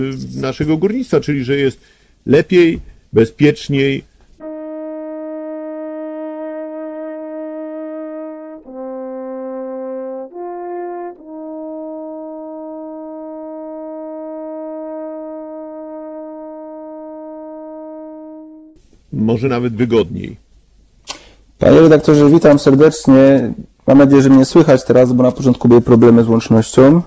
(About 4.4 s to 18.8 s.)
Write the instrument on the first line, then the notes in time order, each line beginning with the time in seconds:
horn
4.40 D#4
8.65 C4
10.30 F4
11.18 D#4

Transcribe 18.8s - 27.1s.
może nawet wygodniej. Panie redaktorze, witam serdecznie. Mam nadzieję, że mnie słychać teraz, bo na początku były problemy z łącznością.